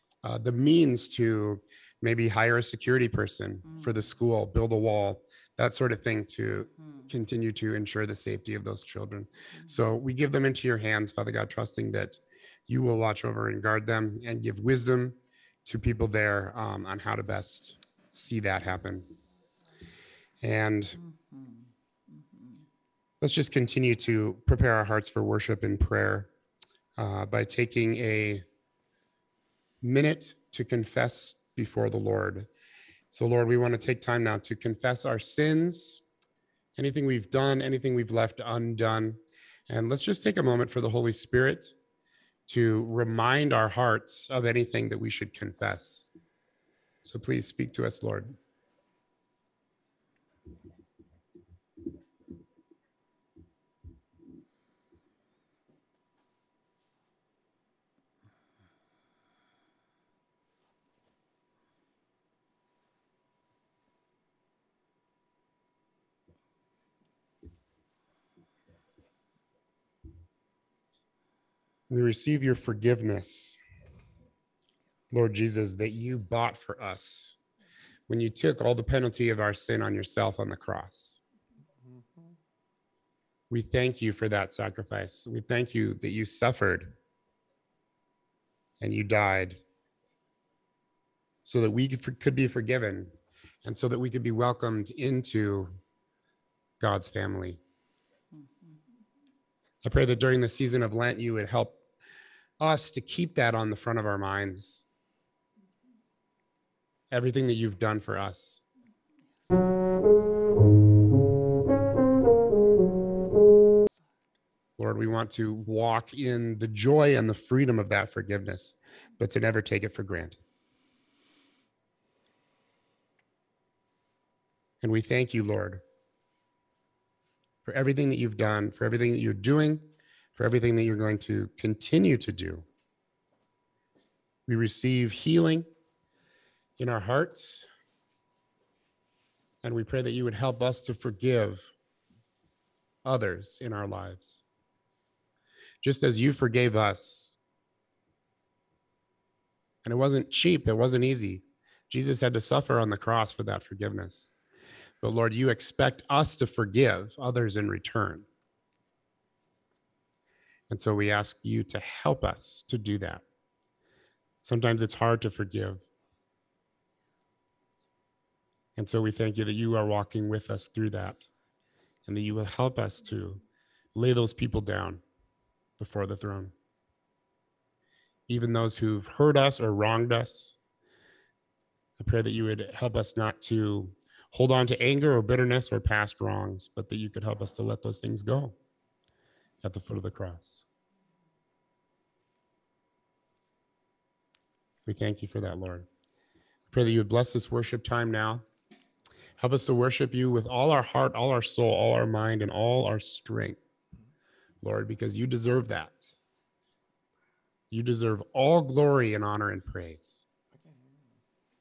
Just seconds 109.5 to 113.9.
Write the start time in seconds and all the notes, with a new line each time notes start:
109.50 F#3
110.02 G#3
110.57 G#2
111.11 C#3
111.67 C#4
111.96 C4
112.23 A#3
112.50 G#3
112.76 F#3
113.33 G#3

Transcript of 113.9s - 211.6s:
Lord, we want to walk in the joy and the freedom of that forgiveness, but to never take it for granted. And we thank you, Lord, for everything that you've done, for everything that you're doing, for everything that you're going to continue to do. We receive healing in our hearts. And we pray that you would help us to forgive others in our lives. Just as you forgave us. And it wasn't cheap, it wasn't easy. Jesus had to suffer on the cross for that forgiveness. But Lord, you expect us to forgive others in return. And so we ask you to help us to do that. Sometimes it's hard to forgive. And so we thank you that you are walking with us through that and that you will help us to lay those people down before the throne. Even those who've hurt us or wronged us, I pray that you would help us not to hold on to anger or bitterness or past wrongs, but that you could help us to let those things go at the foot of the cross. We thank you for that, Lord. I pray that you would bless this worship time now. Help us to worship you with all our heart, all our soul, all our mind, and all our strength, Lord, because you deserve that. You deserve all glory and honor and praise.